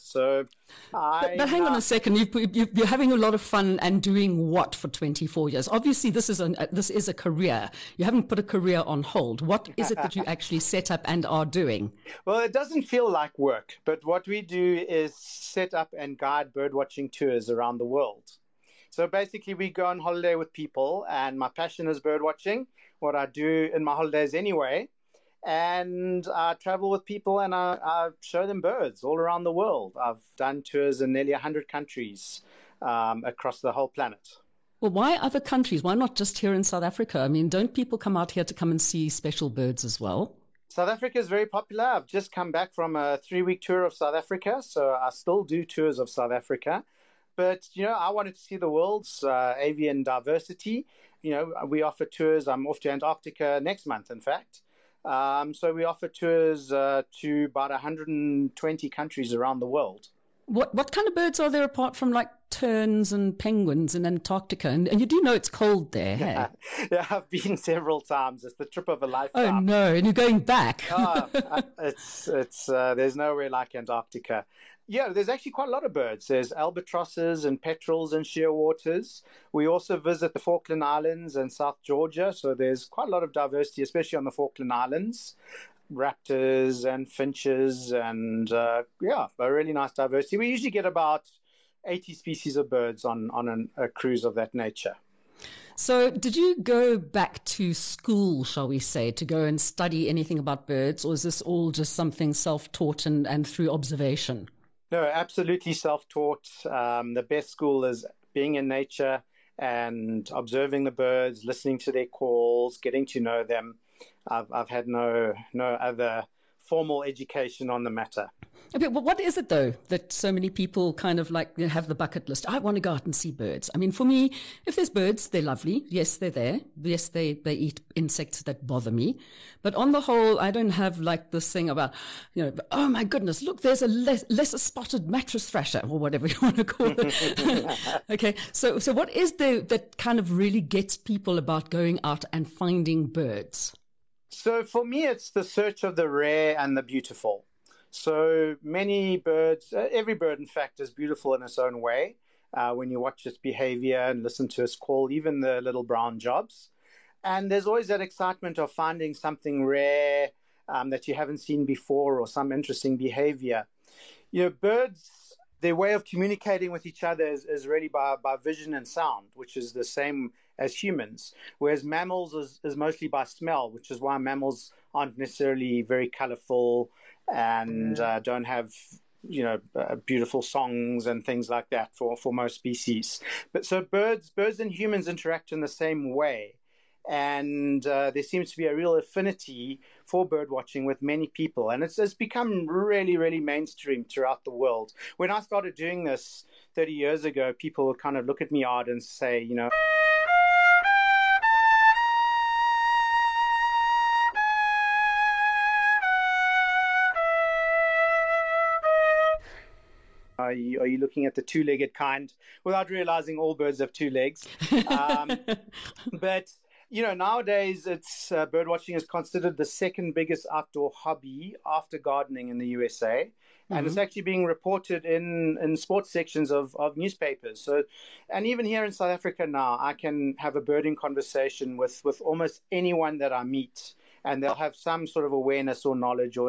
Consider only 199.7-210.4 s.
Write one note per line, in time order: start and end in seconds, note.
199.70 200.26 D#5
200.26 200.82 F5
200.83 201.39 G5
201.42 201.94 A5
201.94 204.32 A#5
204.34 206.01 G#5
206.01 207.13 F#5
207.14 208.82 E5
208.82 209.39 D#5